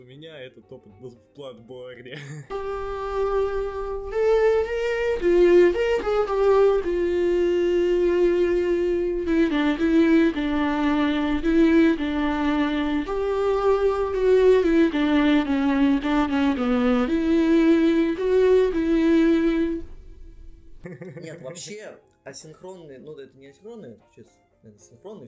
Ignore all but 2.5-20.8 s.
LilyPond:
\new Staff \with { instrumentName = "viola" } { \time 4/4 \tempo 4 = 111 g'2. a'4 | ais'4 f'4 ais'8 gis'8 g'4 | f'1~ | f'8 e'8 d'8 e'4 d'4.~ |
d'8 e'4 d'2 g'8~ | g'4. fis'4 e'8 d'4 | cis'4 d'8 cis'8 b4 e'4~ | e'4 fis'4 e'2 | }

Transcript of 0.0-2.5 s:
меня этот опыт был в платборде.